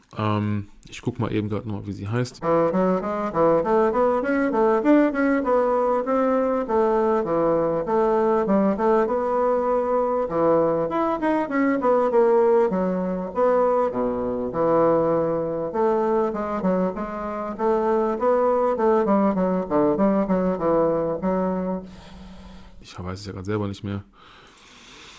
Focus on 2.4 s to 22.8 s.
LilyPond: \new Staff \with { instrumentName = "bassoon" } { \time 4/4 \tempo 4 = 99 e8 fis8 gis8 e8 a8 b8 cis'8 a8 | d'8 cis'8 b4 c'4 a4 | e4 a4 g8 a8 b4~ | b4 e4 e'8 dis'8 cis'8 b8 |
ais4 fis4 b4 b,4 | e2 a4 gis8 fis8 | gis4 a4 b4 a8 g8 | fis8 d8 g8 fis8 e4 fis4 | }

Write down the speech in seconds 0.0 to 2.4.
ähm, ich guck mal eben gerade noch, wie sie heißt.